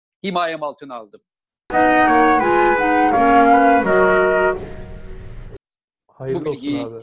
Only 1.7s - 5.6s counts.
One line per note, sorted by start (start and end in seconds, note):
1.70 2.06 B3
1.70 2.40 D#4
1.70 2.07 D#5
1.70 2.41 F#5
2.06 2.40 A#3
2.06 2.39 C#5
2.39 3.11 G#3
2.39 2.76 F4
2.39 3.10 B4
2.39 2.77 G#5
2.77 3.13 D#4
2.77 3.11 F#5
3.11 3.82 A#3
3.11 3.85 C#4
3.11 3.47 C#5
3.11 3.82 F5
3.52 3.85 B4
3.82 4.54 F#3
3.82 4.56 F#4
3.82 4.56 A#4
3.82 4.55 D#5